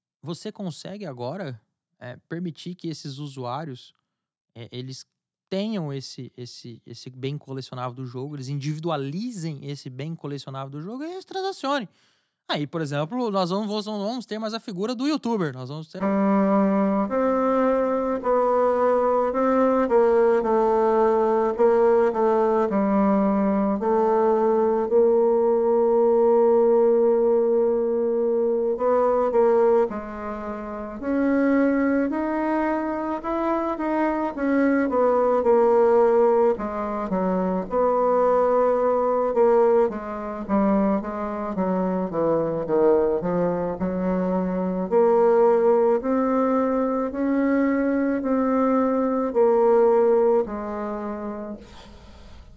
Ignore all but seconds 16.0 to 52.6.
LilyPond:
\new Staff \with { instrumentName = "bassoon" } { \time 4/4 \tempo 4 = 54 g4 c'4 b4 c'8 ais8 | a4 ais8 a8 g4 a4 | ais2.~ ais8 b8 | ais8 gis4 cis'4 dis'4 e'8 |
dis'8 cis'8 b8 ais4 gis8 fis8 b8~ | b4 ais8 gis8 g8 gis8 fis8 e8 | dis8 f8 fis4 ais4 c'4 | cis'4 c'4 ais4 gis4 | }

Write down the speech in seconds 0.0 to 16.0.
você consegue agora é, permitir que esses usuários é, eles tenham esse, esse, esse bem colecionável do jogo, eles individualizem esse bem colecionável do jogo e eles transacionem. Aí, por exemplo, nós vamos, vamos ter mais a figura do youtuber, nós vamos ter